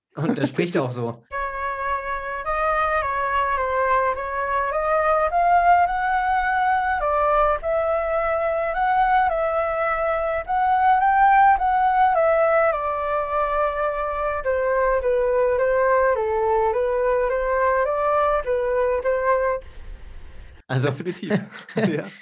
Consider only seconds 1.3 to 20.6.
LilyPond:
\new Staff \with { instrumentName = "flute" } { \time 4/4 \tempo 4 = 105 cis''2 dis''4 cis''4 | c''4 cis''4 dis''4 f''4 | fis''2 d''4 e''4~ | e''4 fis''4 e''2 |
fis''4 g''4 fis''4 e''4 | d''2. c''4 | b'4 c''4 a'4 b'4 | c''4 d''4 b'4 c''4 | }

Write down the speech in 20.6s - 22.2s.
Also definitiv. Ja,